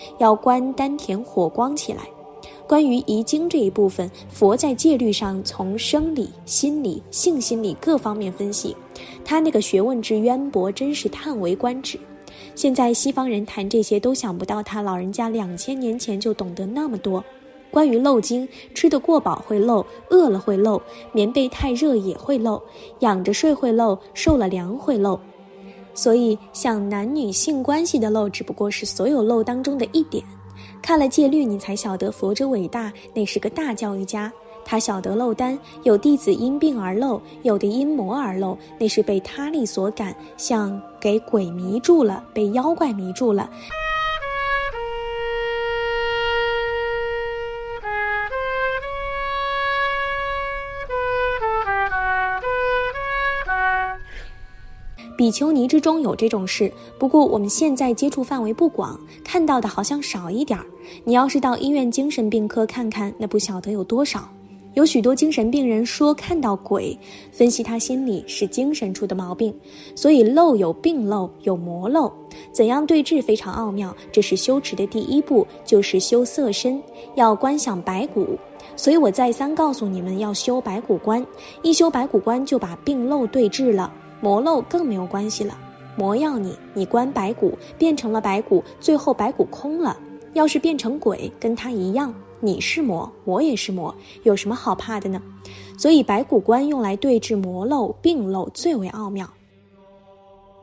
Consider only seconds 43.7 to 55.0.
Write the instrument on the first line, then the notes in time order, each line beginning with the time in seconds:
oboe
43.70 D#5
44.20 C#5
44.72 A#4
47.82 G#4
48.30 C5
48.81 C#5
50.89 B4
51.40 A4
51.65 G4
51.89 F#4
52.42 B4
52.93 C#5
53.46 F#4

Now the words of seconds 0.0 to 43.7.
要观丹田火光起来。关于遗精这一部分，佛在戒律上从生理、心理、性心理各方面分析，他那个学问之渊博，真是叹为观止。现在西方人谈这些都想不到，他老人家两千年前就懂得那么多。关于漏精，吃得过饱会漏，饿了会漏，棉被太热也会漏，仰着睡会漏，受了凉会漏。所以，像男女性关系的漏，只不过是所有漏当中的一点。看了戒律，你才晓得佛之伟大，那是个大教育家。他晓得漏丹，有弟子因病而漏，有的因魔而漏，那是被他力所感，像给鬼迷住了，被妖怪迷住了。